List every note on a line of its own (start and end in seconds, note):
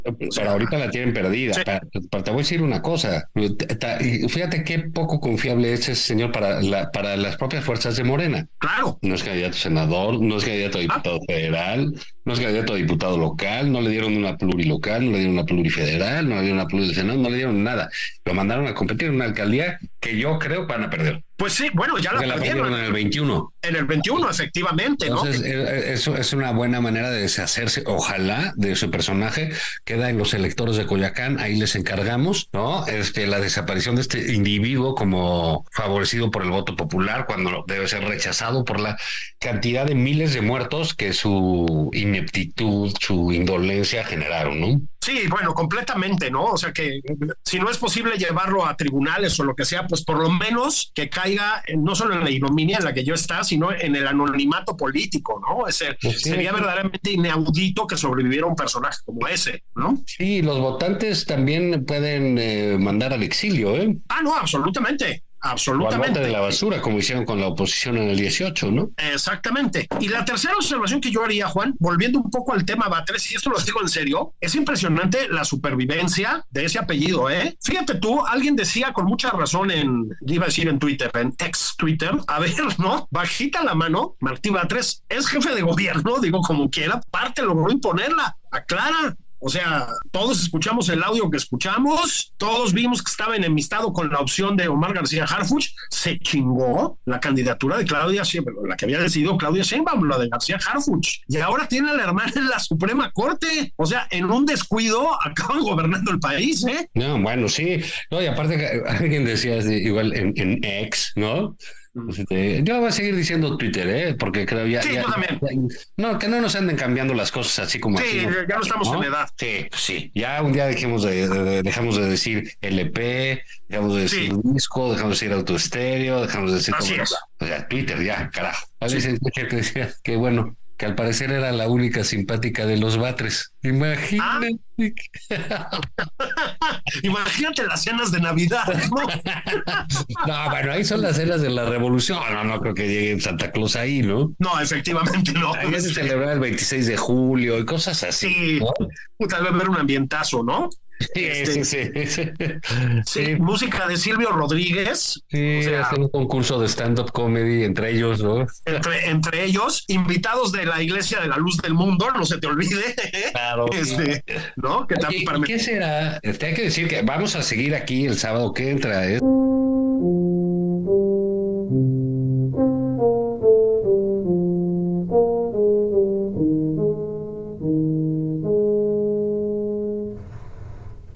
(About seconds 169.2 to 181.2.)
169.20 170.00 C4
170.00 170.84 F3
170.85 171.69 G3
171.69 172.53 C3
172.56 172.98 C4
172.98 173.40 A#3
173.41 173.83 A3
173.83 174.24 G3
174.24 175.08 F3
175.11 175.52 A#3
175.52 175.91 G#3
175.91 176.33 G3
176.35 176.76 D#3
176.76 177.60 G#3
177.60 178.43 D#3
178.43 180.12 G#3